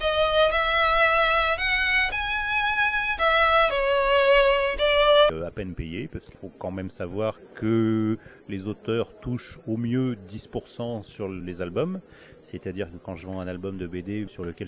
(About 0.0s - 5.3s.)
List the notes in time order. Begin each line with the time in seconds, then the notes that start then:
0.00 D#5
0.51 E5
1.57 F#5
2.11 G#5
3.18 E5
3.70 C#5
4.78 D5